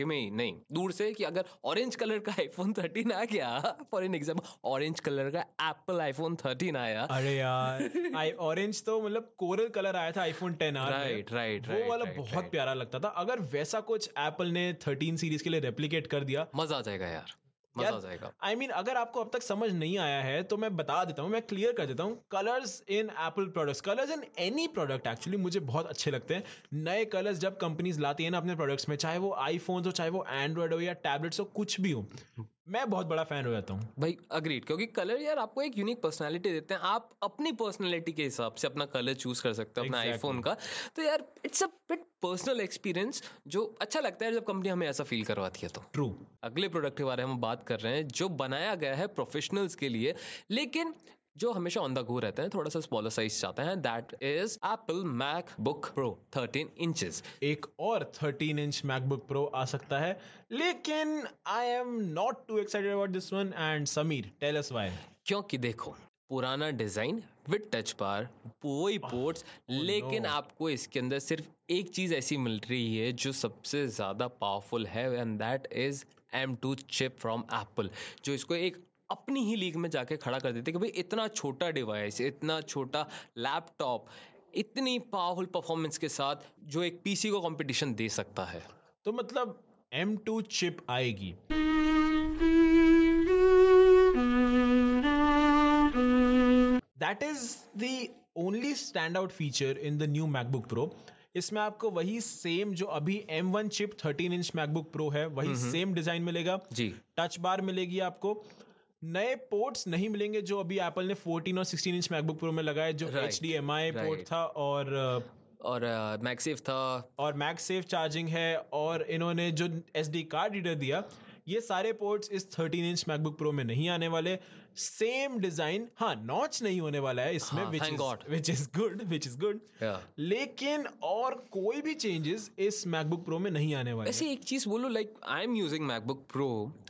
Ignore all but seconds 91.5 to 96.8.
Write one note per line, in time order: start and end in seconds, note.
91.50 92.37 D#4
92.40 93.26 E4
93.26 94.14 F#4
94.14 95.03 B3
95.03 95.91 D4
95.93 96.79 B3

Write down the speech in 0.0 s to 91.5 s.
मैं नहीं। दूर से कि अगर ऑरेंज कलर का आईफोन 13 आ गया for an example orange colour का एप्पल आईफोन 13 आया। अरे यार आई ऑरेंज तो मतलब कोरल कलर आया था आईफोन 10 आर राइट राइट वो वाला right, बहुत प्यारा लगता था। अगर वैसा कुछ एप्पल ने 13 सीरीज़ के लिए रेप्लीकेट कर दिया मज़ा आ जाएगा यार। मज़ा आ जाएगा। आई I मीन mean, अगर आपको अब तक समझ नहीं आया है तो मैं बता देता हूँ मैं क्लियर कर देता हूँ colours in Apple products colours in any product actually मुझे बहुत अच्छे लगते हैं। नए कलर्स जब कंपनीज़ लाती है ना अपने प्रोडक्ट्स में चाहे वो आईफोन हो चाहे वो एंड्रॉयड हो या टैबलेट्स हो कुछ भी हो मैं बहुत बड़ा फ़ैन हो जाता हूँ। भाई अग्रीड क्योंकि कलर यार आपको एक यूनिक पर्सनालिटी देते हैं। आप अपनी पर्सनालिटी के हिसाब से अपना कलर चूज़ कर सकते हो अपना Exactly. आईफोन का। तो यार it's a bit personal experience जो अच्छा लगता है जब कंपनी हमें ऐसा फील करवाती है तो। ट्रू अगले प्रोडक्ट के बारे में हम बात कर रहे हैं जो बनाया गया है प्रोफेशनल्स के लिए। लेकिन जो हमेशा ऑन द गो रहते हैं थोड़ा सा स्मॉलर साइज़ चाहते हैं that is Apple MacBook pro 13 inches एक और 13 इंच मैकबुक प्रो आ सकता है लेकिन I am not too excited about this one and Sameer tell us why क्योंकि देखो पुराना डिज़ाइन विद टच बार वही पोर्ट्स लेकिन no. आपको इसके अंदर सिर्फ़ एक चीज़ ऐसी मिल रही है जो सबसे ज़्यादा पावरफुल है and that is M two chip from Apple जो इसको एक अपनी ही लीग में जाके खड़ा कर देते कि भाई इतना छोटा डिवाइस इतना छोटा लैपटॉप इतनी पावरफुल परफॉर्मेंस के साथ जो एक पीसी को कंपटीशन दे सकता है। तो मतलब एम टू चिप आएगी।